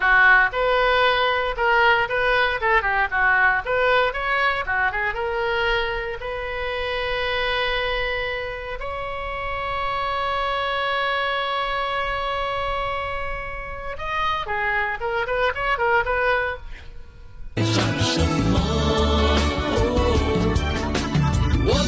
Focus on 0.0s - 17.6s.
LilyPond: \new Staff \with { instrumentName = "oboe" } { \time 4/4 \tempo 4 = 116 fis'4 b'2 ais'4 | b'4 a'8 g'8 fis'4 b'4 | cis''4 fis'8 gis'8 ais'2 | b'1~ |
b'4 cis''2.~ | cis''1~ | cis''2. dis''4 | gis'4 ais'8 b'8 cis''8 ais'8 b'4 | }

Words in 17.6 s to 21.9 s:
想什么。我